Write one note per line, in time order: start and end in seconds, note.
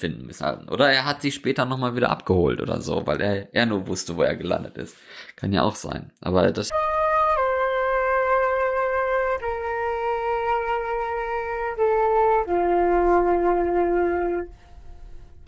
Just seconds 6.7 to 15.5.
6.70 7.36 D#5
7.36 9.38 C5
9.41 11.77 A#4
11.77 12.45 A4
12.45 14.47 F4